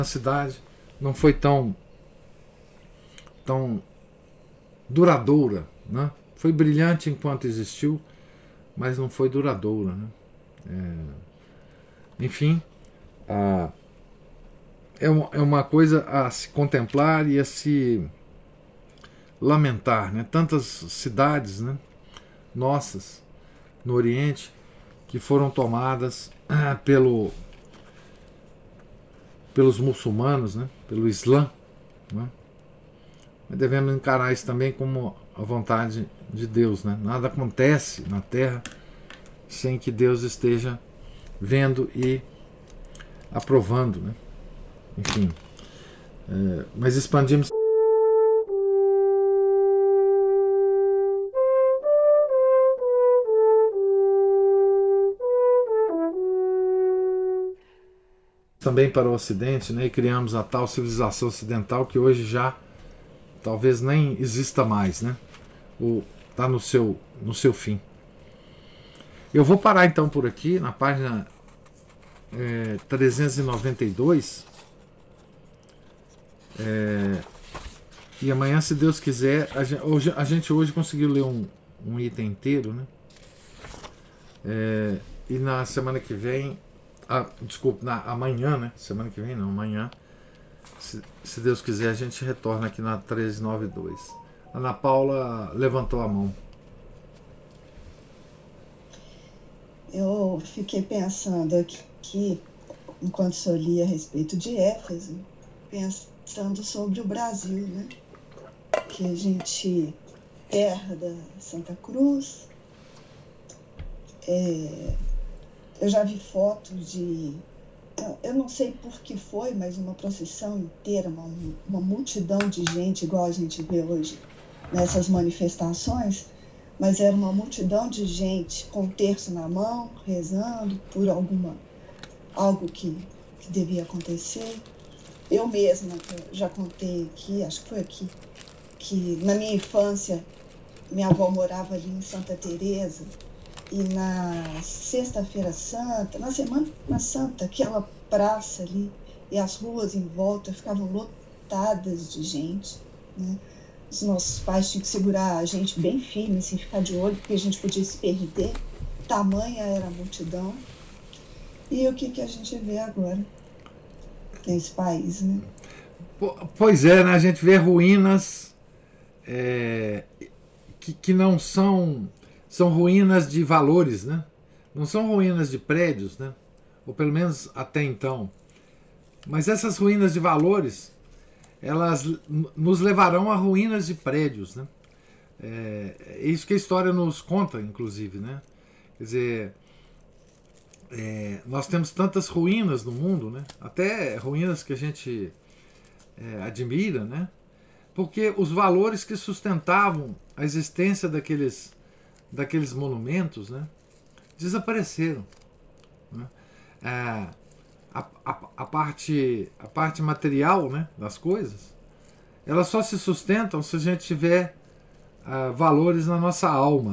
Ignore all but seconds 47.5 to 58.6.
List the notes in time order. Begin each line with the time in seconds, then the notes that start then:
47.50 A4
48.47 G4
51.33 C5
51.82 D5
52.29 C5
52.78 B4
53.25 A4
53.71 G4
55.19 B4
55.66 A4
55.89 E4
56.12 F#4